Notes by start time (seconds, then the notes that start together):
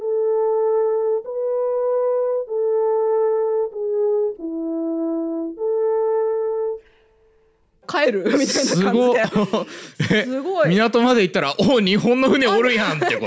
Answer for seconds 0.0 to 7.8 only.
0.00 A4
1.24 B4
2.47 A4
3.72 G#4
4.38 E4
5.57 A4